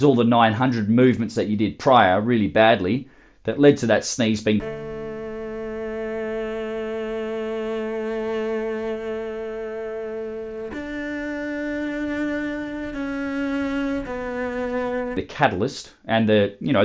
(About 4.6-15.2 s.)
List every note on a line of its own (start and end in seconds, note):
4.60 10.71 A3
10.73 12.93 D4
12.93 14.04 C#4
14.05 15.17 B3